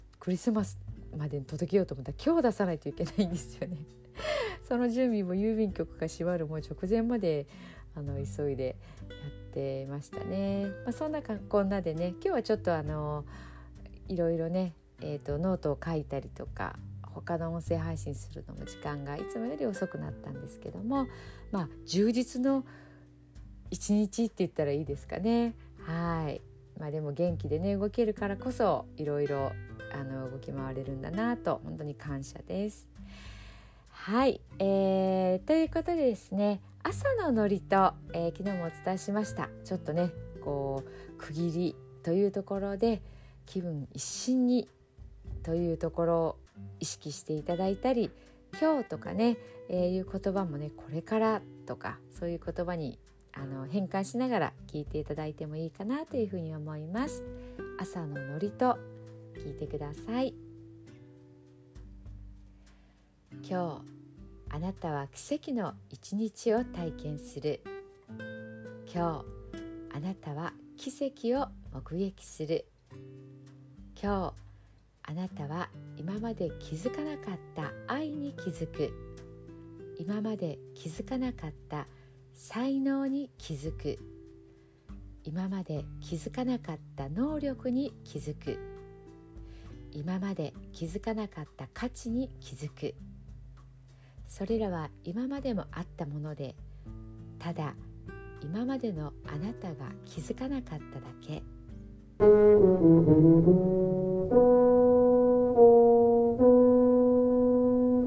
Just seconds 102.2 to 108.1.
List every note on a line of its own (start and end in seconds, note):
102.20 102.60 G#3
102.60 102.80 F#3
102.80 103.01 E3
103.06 103.21 D#3
103.21 103.42 E3
103.45 104.29 F#3
104.31 105.55 B3
105.55 106.38 A#3
106.38 108.06 B3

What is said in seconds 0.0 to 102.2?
クリスマスまでに届けようと思ったら今日出さないといけないんですよね。その準備も郵便局が閉まるもう直前まであの急いでやってましたね。まあ、そんなこんなでね今日はちょっとあのいろいろね、えーと、ノートを書いたりとか他の音声配信するのも時間がいつもより遅くなったんですけどもまあ充実の一日って言ったらいいですかね。はいまあ、でも元気でね動けるからこそいろいろあの動き回れるんだなと本当に感謝です。はい、えー、ということでですね朝のノリと、えー、昨日もお伝えしました。ちょっとねこう区切りというところで気分一新にというところを意識していただいたり今日とかね、えー、いう言葉もねこれからとかそういう言葉にあの変換しながら聞いていただいてもいいかなというふうに思います。朝のノリと聞いてください。今日あなたは奇跡の一日を体験する。今日あなたは奇跡を目撃する。今日あなたは今まで気づかなかった愛に気づく。今まで気づかなかった才能に気づく。今まで気づかなかった能力に気づく。今まで気づかなかった価値に気づく。それらは今までもあったものでただ今までのあなたが気づかなかっただけ。